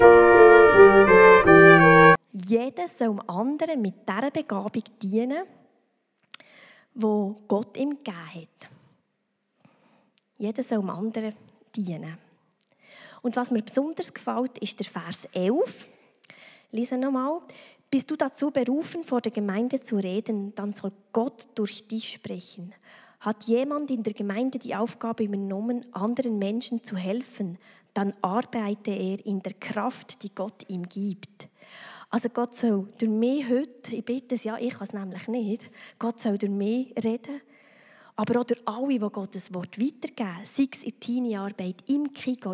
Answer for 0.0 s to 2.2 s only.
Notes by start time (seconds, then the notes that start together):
0.00 A#3 F4 A#4 D5
0.35 A3
0.73 G3 G4
1.06 F#3 A4 C5
1.44 E3 G4 D5 G5
1.79 A#4 C#5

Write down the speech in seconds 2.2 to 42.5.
jeder soll dem anderen mit dieser Begabung dienen, wo Gott ihm gegeben hat. Jeder soll dem anderen dienen. Und was mir besonders gefällt, ist der Vers 11. Lese nochmal. Bist du dazu berufen, vor der Gemeinde zu reden, dann soll Gott durch dich sprechen. Hat jemand in der Gemeinde die Aufgabe übernommen, anderen Menschen zu helfen, dann arbeite er in der Kraft, die Gott ihm gibt. Also Gott soll durch mich heute, ich bitte es ja, ich kann es nämlich nicht, Gott soll durch mich reden, aber auch durch alle, die Gottes Wort weitergeben, sei es in der Teenie-Arbeit, im Kigo,